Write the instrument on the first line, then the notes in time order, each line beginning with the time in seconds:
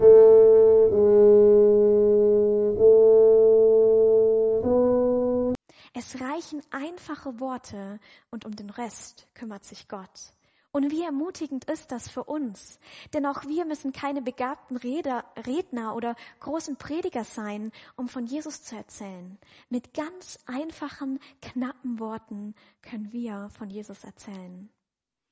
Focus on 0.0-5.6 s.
tuba
0.00 A3
0.90 G#3
2.77 A3
4.63 B3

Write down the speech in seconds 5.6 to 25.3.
Es reichen einfache Worte und um den Rest kümmert sich Gott. Und wie ermutigend ist das für uns? Denn auch wir müssen keine begabten Redner oder großen Prediger sein, um von Jesus zu erzählen. Mit ganz einfachen, knappen Worten können wir von Jesus erzählen.